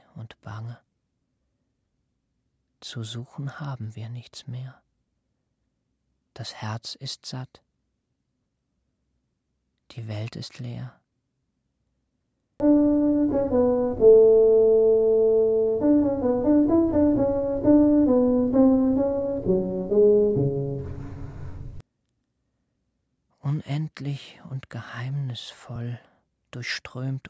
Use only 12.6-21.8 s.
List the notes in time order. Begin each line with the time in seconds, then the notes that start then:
12.60 D4
13.31 C#4
13.50 B3
13.99 A3
15.81 D4
16.02 C#4
16.21 B3
16.44 D4
16.69 E4
16.92 D4
17.16 C#4
17.64 D4
18.06 B3
18.52 C4
18.96 C#4
19.46 F#3
19.89 G#3
20.35 C#3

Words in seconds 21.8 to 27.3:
Unendlich und geheimnisvoll durchströmt